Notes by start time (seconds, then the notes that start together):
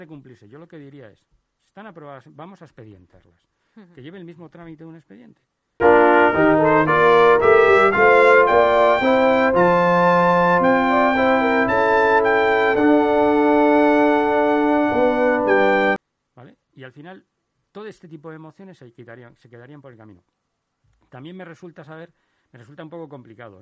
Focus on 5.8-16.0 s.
5.80 A#3 D4 F4 A#4
6.33 D#3 D#4 G4
6.58 A4 C5
6.85 A#3 F4 A#4 D5
7.40 A3 G4 E5
7.67 G3
7.91 A3 F4 F5
7.98 C5
8.46 A#3 D5 G5
9.00 C4 E4 C5
9.54 F3 F4 A5
10.59 C4 G5
10.89 D5
11.16 E4 C5
11.41 A#4
11.67 C#4 A4 A5
12.23 G5
12.75 D4 F#5
14.91 B3 B4
15.45 G3 G5